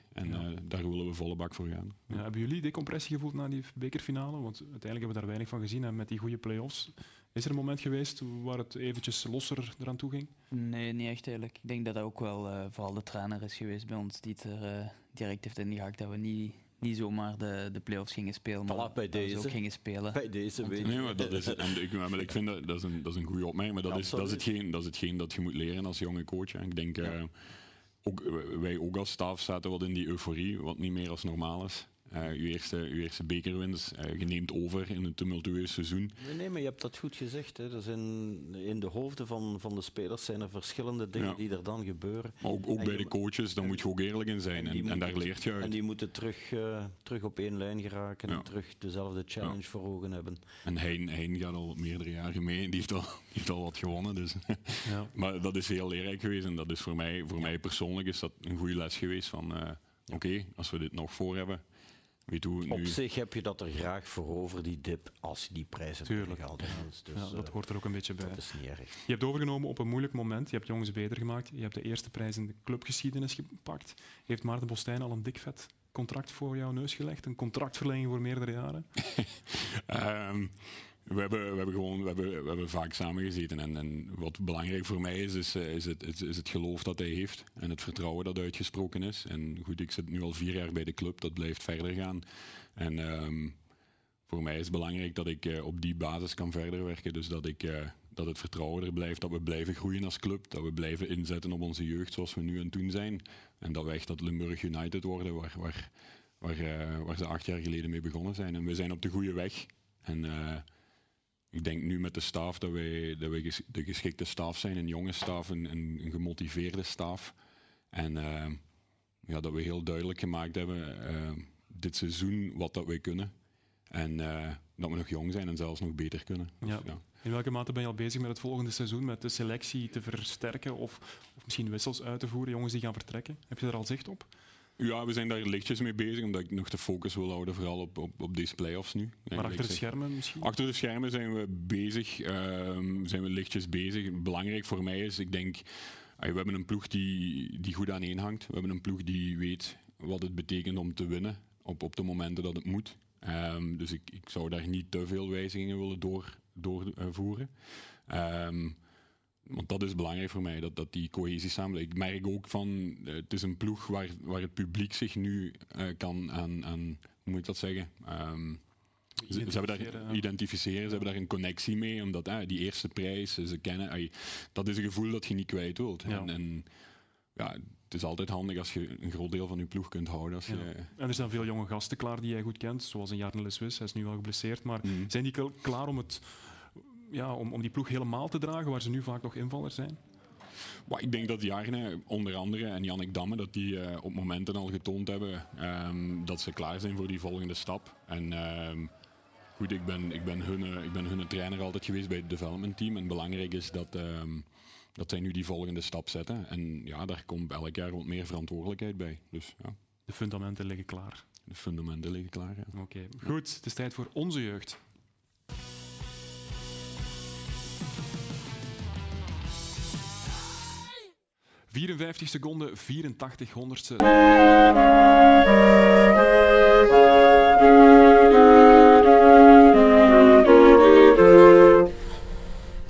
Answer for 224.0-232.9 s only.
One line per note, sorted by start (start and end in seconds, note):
224.00 225.43 G#3
224.00 224.73 D#4
224.00 224.72 C5
224.00 224.37 G#5
224.37 224.72 F#5
224.74 225.45 C#4
224.74 226.14 C#5
224.74 225.44 F5
225.44 226.16 G3
225.44 226.15 A#4
225.44 226.87 D#5
226.14 226.87 G#3
226.14 227.58 G#4
226.14 226.85 C5
226.88 227.59 C#3
226.88 227.58 C#5
226.88 228.31 F5
227.58 228.29 C#4
227.58 228.31 C#4
227.58 230.08 G#4
228.30 229.02 C4
228.30 229.01 D#4
228.30 229.03 F#5
229.02 229.73 C#4
229.02 229.74 F5
229.73 230.44 G#3
229.73 230.44 C4
229.73 230.44 D#5
230.08 230.43 F#4
230.43 231.17 A#3
230.43 230.78 C#4
230.43 230.79 F4
230.43 231.16 C#5
230.78 231.14 D#4
230.78 231.13 G4
231.13 231.89 F3
231.13 231.87 F4
231.13 231.85 A4
231.13 231.87 C5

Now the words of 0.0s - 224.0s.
En ja. daar willen we volle bak voor gaan. Ja, hebben jullie decompressie gevoeld na die bekerfinale? Want uiteindelijk hebben we daar weinig van gezien. En met die goede play-offs. Is er een moment geweest waar het eventjes losser eraan toe ging? Nee, niet echt eigenlijk. Ik denk dat dat ook wel vooral de trainer is geweest bij ons die het er direct heeft ingehakt. Dat we niet niet zomaar de, de play-offs gingen spelen, maar voilà, bij deze. ook gingen spelen. Bij deze weet Nee, maar dat is, en ik, maar ik vind dat, dat, is een, dat is een goede opmerking, maar dat, is, dat, is hetgeen, dat is hetgeen dat je moet leren als jonge coach. En ik denk, ja. uh, ook, wij ook als staf zaten wat in die euforie, wat niet meer als normaal is. Uh, uw, eerste, uw eerste bekerwinst, uh, je neemt over in een tumultueus seizoen. Nee, nee, maar je hebt dat goed gezegd. Hè. Er zijn, in de hoofden van, van de spelers zijn er verschillende dingen ja. die er dan gebeuren. Maar ook, ook bij je, de coaches, daar moet je ook eerlijk in zijn. En, en, en daar leert je uit. En die moeten terug, uh, terug op één lijn geraken ja. en terug dezelfde challenge ja. voor ogen hebben. En Hein, hein gaat al meerdere jaren mee, die heeft al, die heeft al wat gewonnen. Dus. maar dat is heel leerrijk geweest en dat is voor mij, voor mij persoonlijk is dat een goede les geweest van oké, okay, als we dit nog voor hebben, Nu... Op zich heb je dat er graag voor over, die dip, als je die prijzen haalt. Dus, ja, dat hoort er ook een beetje bij. Dat is niet erg. Je hebt overgenomen op een moeilijk moment. Je hebt jongens beter gemaakt. Je hebt de eerste prijs in de clubgeschiedenis gepakt. Heeft Maarten Bostijn al een dik vet contract voor jouw neus gelegd? Een contractverlenging voor meerdere jaren? um, we hebben, we hebben gewoon we hebben, we hebben vaak samengezeten. En, en wat belangrijk voor mij is, is, is, het, is, het geloof dat hij heeft. En het vertrouwen dat uitgesproken is. En goed, ik zit nu al vier jaar bij de club. Dat blijft verder gaan. En um, voor mij is het belangrijk dat ik uh, op die basis kan verder werken. Dus dat, ik, uh, dat het vertrouwen er blijft. Dat we blijven groeien als club. Dat we blijven inzetten op onze jeugd zoals we nu en toen zijn. En dat we echt dat Limburg United worden waar, waar, waar, waar ze acht jaar geleden mee begonnen zijn. En we zijn op de goede weg. En ik denk nu met de staf dat wij, dat wij de geschikte staf zijn, een jonge staf, een, een gemotiveerde staf. En uh, ja, dat we heel duidelijk gemaakt hebben uh, dit seizoen wat dat wij kunnen. En uh, dat we nog jong zijn en zelfs nog beter kunnen. Ja. Dus, ja. In welke mate ben je al bezig met het volgende seizoen, met de selectie te versterken of, of misschien wissels uit te voeren, jongens die gaan vertrekken? Heb je daar al zicht op? Ja, we zijn daar lichtjes mee bezig, omdat ik nog de focus wil houden, vooral op, op, op deze play-offs nu. Maar achter de schermen misschien? Achter de schermen zijn we bezig, uh, zijn we lichtjes bezig. Belangrijk voor mij is, ik denk, we hebben een ploeg die, die goed aan hangt. We hebben een ploeg die weet wat het betekent om te winnen op, op de momenten dat het moet. Um, dus ik, ik zou daar niet te veel wijzigingen willen door, doorvoeren. Um, want dat is belangrijk voor mij, dat, dat die cohesie samenleving. Ik merk ook van, uh, het is een ploeg waar, waar het publiek zich nu uh, kan aan, aan, hoe moet ik dat zeggen? Um, ze, ze, hebben daar identificeren, ze hebben daar een connectie mee, omdat uh, die eerste prijs, ze kennen, dat is een gevoel dat je niet kwijt wilt. Ja. En, en, ja, het is altijd handig als je een groot deel van je ploeg kunt houden. Als ja. je, en er zijn veel jonge gasten klaar die jij goed kent, zoals een Jarne Leswis, hij is nu wel geblesseerd, maar mm. zijn die klaar om het ja, om, om die ploeg helemaal te dragen, waar ze nu vaak nog invallers zijn? Maar ik denk dat Jarne, onder andere, en Jannik Damme, dat die eh, op momenten al getoond hebben ehm, dat ze klaar zijn voor die volgende stap. En ehm, goed, ik ben, ik, ben hun, eh, ik ben hun trainer altijd geweest bij het development team. En belangrijk is dat, ehm, dat zij nu die volgende stap zetten. En ja, daar komt elk jaar wat meer verantwoordelijkheid bij. Dus, ja. De fundamenten liggen klaar. De fundamenten liggen klaar, ja. Oké, goed. Het is tijd voor onze jeugd. ...54 seconden, 84 honderdste.